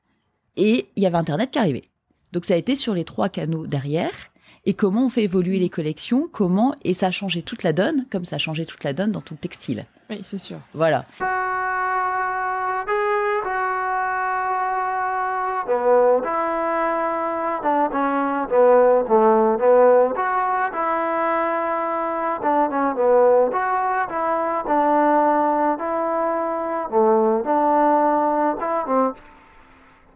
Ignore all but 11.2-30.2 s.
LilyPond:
\new Staff \with { instrumentName = "trombone" } { \time 4/4 \tempo 4 = 107 fis'2. gis'4 | fis'1 | b4 e'2~ e'8 d'8 | cis'4 b4 a4 b4 |
fis'4 e'2. | d'8 cis'8 b4 fis'4 e'4 | d'2 e'2 | a4 d'2 e'8 c'8 | }